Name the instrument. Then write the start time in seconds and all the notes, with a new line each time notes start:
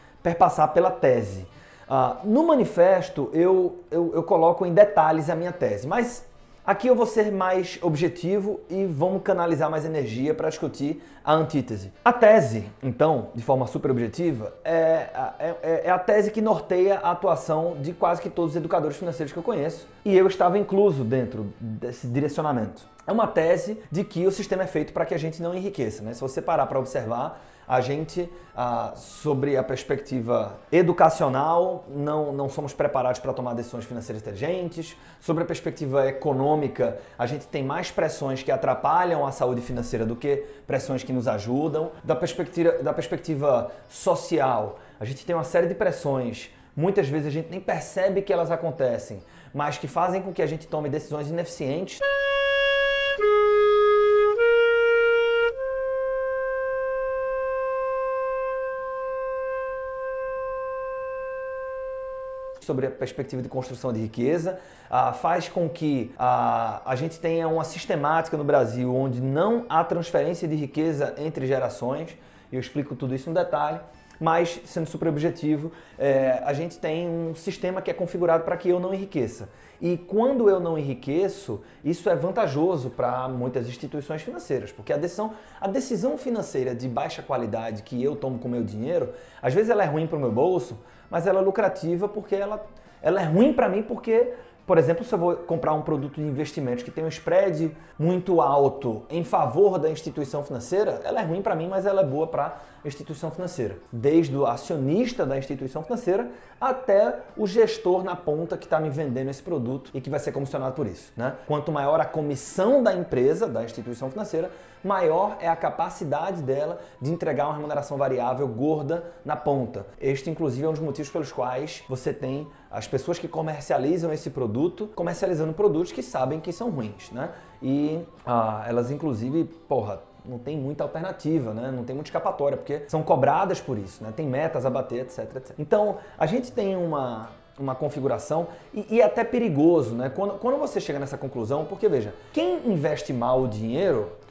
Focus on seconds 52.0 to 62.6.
clarinet
52.00 C#5
53.18 G#4
54.35 A#4
55.51 C5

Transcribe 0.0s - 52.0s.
perpassar pela tese. Ah, no manifesto eu, eu, eu coloco em detalhes a minha tese, mas Aqui eu vou ser mais objetivo e vamos canalizar mais energia para discutir a antítese. A tese, então, de forma super objetiva, é, é, é, é, a tese que norteia a atuação de quase que todos os educadores financeiros que eu conheço e eu estava incluso dentro desse direcionamento. É uma tese de que o sistema é feito para que a gente não enriqueça. Né? Se você parar para observar, a gente, ah, sobre a perspectiva educacional, não, não somos preparados para tomar decisões financeiras inteligentes. Sobre a perspectiva econômica, a gente tem mais pressões que atrapalham a saúde financeira do que pressões que nos ajudam. Da perspectiva, da perspectiva social, a gente tem uma série de pressões muitas vezes a gente nem percebe que elas acontecem, mas que fazem com que a gente tome decisões ineficientes